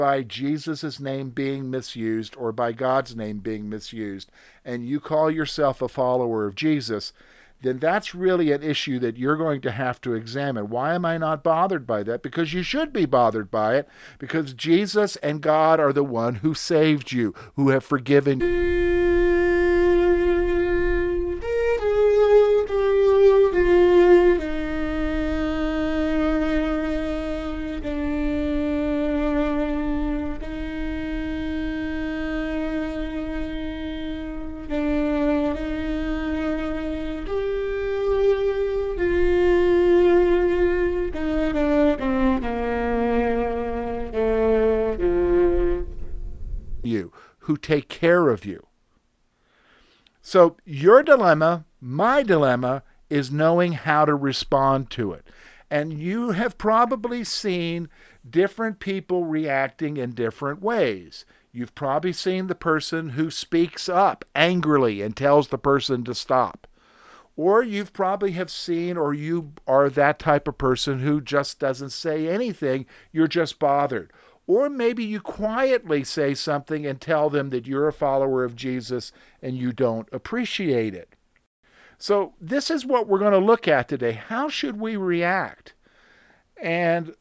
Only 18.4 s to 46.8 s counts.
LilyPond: \new Staff \with { instrumentName = "viola" } { \time 4/4 \tempo 4 = 70 f'2.~ f'8 ais'8 | gis'4 g'4 f'4 dis'4~ | dis'2. d'4~ | d'2 dis'2~ |
dis'2. d'4 | dis'2 g'2 | f'2~ f'8 dis'8 d'8 c'8 | ais2 a4 f4 | }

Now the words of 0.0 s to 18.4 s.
by Jesus' name being misused or by God's name being misused, and you call yourself a follower of Jesus, then that's really an issue that you're going to have to examine. Why am I not bothered by that? Because you should be bothered by it, because Jesus and God are the one who saved you, who have forgiven